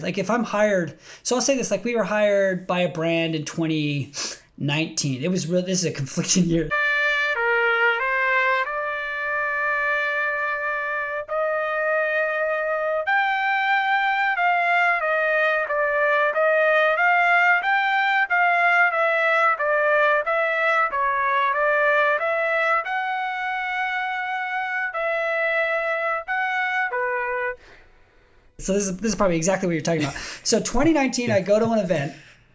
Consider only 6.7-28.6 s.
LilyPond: \new Staff \with { instrumentName = "trumpet" } { \time 4/4 \tempo 4 = 92 d''4 ais'4 c''4 d''4~ | d''2. dis''4~ | dis''4.~ dis''16 g''2 f''16~ | f''8. dis''4 d''4 dis''4 f''16~ |
f''8. g''4 f''4 e''4 d''16~ | d''8. e''4 cis''4 d''4 e''16~ | e''8. fis''2.~ fis''16 | e''2 fis''4 b'4 | }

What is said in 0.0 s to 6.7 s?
Like if I'm hired, so I'll say this like we were hired by a brand in 20 19. It was really, this is a conflicting year.